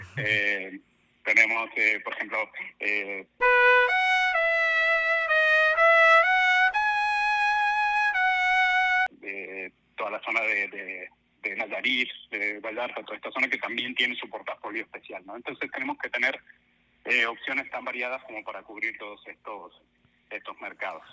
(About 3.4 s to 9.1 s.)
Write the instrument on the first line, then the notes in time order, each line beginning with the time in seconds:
trumpet
3.40 B4
3.88 F#5
4.34 E5
5.28 D#5
5.76 E5
6.23 F#5
6.73 G#5
8.14 F#5